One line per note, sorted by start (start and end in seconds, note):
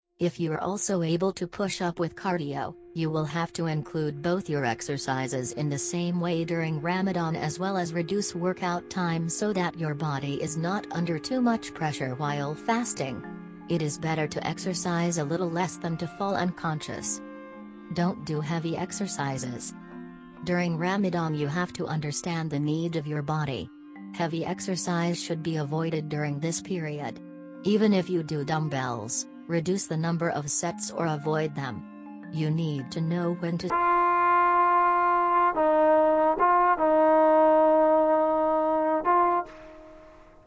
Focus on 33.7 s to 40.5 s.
33.70 35.54 F4
35.54 36.37 D#4
36.39 36.78 F4
36.78 39.04 D#4
39.04 39.45 F4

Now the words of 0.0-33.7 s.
If you're also able to push up with cardio, you will have to include both your exercises in the same way during Ramadan as well as reduce workout time so that your body is not under too much pressure while fasting. It is better to exercise a little less than to fall unconscious. Don't do heavy exercises. During Ramadan you have to understand the need of your body. Heavy exercise should be avoided during this period. Even if you do dumbbells, reduce the number of sets or avoid them. You need to know when to